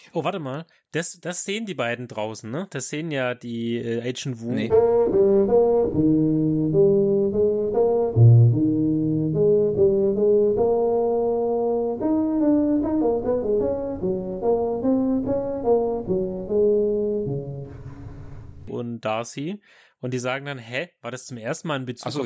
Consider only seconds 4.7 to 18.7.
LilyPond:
\new Staff \with { instrumentName = "tuba" } { \time 4/4 \tempo 4 = 148 ais4 g4 ais4 dis4~ | dis4 g4. gis4 ais8~ | ais8 ais,4 dis2 gis8~ | gis8 g4 gis4 ais4.~ |
ais2 dis'4 d'4 | dis'8 ais8 b8 gis8 cis'4 fis4 | ais4 c'4 cis'4 ais4 | fis4 gis2 cis4 | }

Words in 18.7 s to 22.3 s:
und Darcy. Und die sagen dann, hä, war das zum ersten Mal ein Bezug Ach so, auf